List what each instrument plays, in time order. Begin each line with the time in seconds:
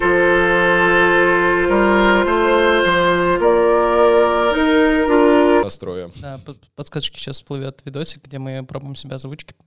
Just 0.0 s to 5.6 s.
0.00 bassoon F3, clarinet F4, oboe A4, flute C5
1.68 bassoon G3, oboe A#4
2.25 bassoon A3, oboe C5
2.84 bassoon F3
3.39 bassoon A#3, oboe A#4, flute D5
4.51 clarinet D#4, bassoon D#4, flute A#4
5.07 bassoon D4, clarinet F4